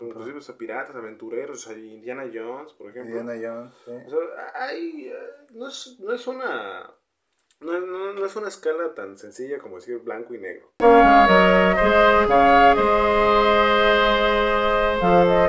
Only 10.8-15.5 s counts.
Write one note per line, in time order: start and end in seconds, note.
10.80 11.03 A#3
10.80 11.25 C#4
10.80 11.76 C#5
10.80 11.26 F5
11.03 11.27 G#3
11.25 11.77 F#3
11.25 11.75 A#4
11.25 12.26 D#5
11.76 12.27 G#3
11.76 15.00 G#4
11.76 12.26 C5
12.27 12.76 C#3
12.27 12.76 C#5
12.27 12.74 F5
12.74 15.01 G#3
12.74 15.48 C5
12.74 14.97 D#5
15.00 15.49 F3
15.00 15.49 A4
15.00 15.25 F5
15.27 15.49 D#5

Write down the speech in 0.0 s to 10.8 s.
Inclusive o sea, piratas, aventureros, o sea, Indiana Jones, por ejemplo. Indiana Jones, sí. O sea, hay, eh, no, es, no es una no, no- no es una escala tan sencilla como decir blanco y negro.